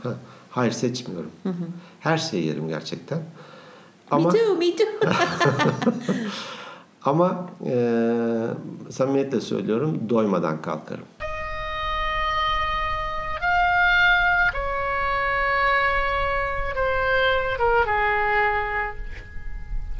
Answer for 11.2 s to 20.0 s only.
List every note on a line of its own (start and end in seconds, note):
11.20 13.40 D#5
13.40 14.51 F5
14.53 16.75 C#5
16.75 17.58 C5
17.58 17.86 A#4
17.86 18.97 G#4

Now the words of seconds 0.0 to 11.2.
Ha, hayır seçmiyorum. Her şeyi yerim gerçekten. Ama Me too, me too. ama e, samimiyetle söylüyorum doymadan kalkarım.